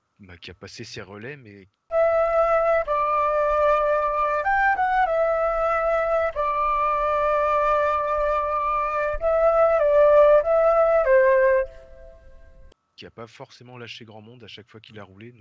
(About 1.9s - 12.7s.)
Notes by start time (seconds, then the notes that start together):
1.90 E5
2.86 D5
4.43 G5
4.75 F#5
5.06 E5
6.34 D5
9.19 E5
9.79 D5
10.42 E5
11.04 C5